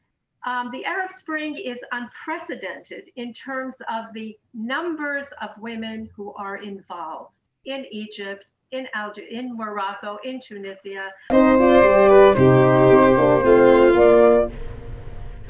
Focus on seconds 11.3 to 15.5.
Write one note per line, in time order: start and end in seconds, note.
11.30 11.82 C4
11.30 11.58 D#4
11.30 12.09 C5
11.30 11.57 D#5
11.58 11.83 F4
11.58 12.33 D5
11.82 12.35 G3
11.82 12.34 G4
12.09 12.35 B4
12.33 12.90 C3
12.33 13.14 D#4
12.33 13.43 G4
12.33 13.93 C5
12.90 13.17 C4
13.16 13.44 A#3
13.16 13.40 D4
13.40 13.94 A3
13.40 13.93 C4
13.40 14.49 F4
13.94 14.47 A#3
13.94 14.49 D5